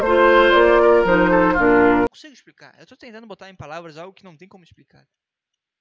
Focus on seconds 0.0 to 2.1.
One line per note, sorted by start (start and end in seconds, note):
0.00 0.52 A3
0.00 0.51 C5
0.00 0.81 C5
0.06 1.06 F4
0.51 1.04 A#3
0.51 1.03 D5
0.81 1.30 A#4
1.04 1.55 F3
1.04 1.57 D#4
1.04 1.58 C5
1.30 1.53 A4
1.53 2.07 A#2
1.53 2.07 D4
1.53 2.05 F4
1.59 2.07 A#4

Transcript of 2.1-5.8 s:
consigo explicar. Eu tô tentando botar em palavras algo que não tem como explicar.